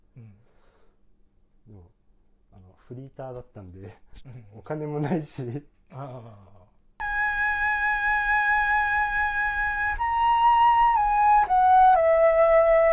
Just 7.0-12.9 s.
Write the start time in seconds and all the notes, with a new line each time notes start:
7.00 G#5
9.98 A#5
10.96 G#5
11.48 F#5
11.95 E5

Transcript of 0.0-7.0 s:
ーうん。でもあのフリーターだったんでうん。お金もないしあ